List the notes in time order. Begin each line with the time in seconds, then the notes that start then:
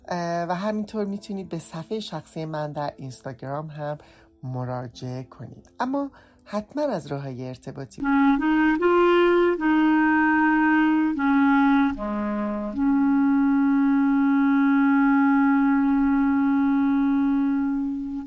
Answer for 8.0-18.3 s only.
8.00 C#4
8.38 D#4
8.78 F4
9.57 D#4
11.14 C#4
11.94 G#3
12.73 C#4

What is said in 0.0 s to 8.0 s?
و همینطور می‌تونید به صفحه شخصی من در اینستاگرام هم مراجعه کنید. اما حتما از راه های ارتباطی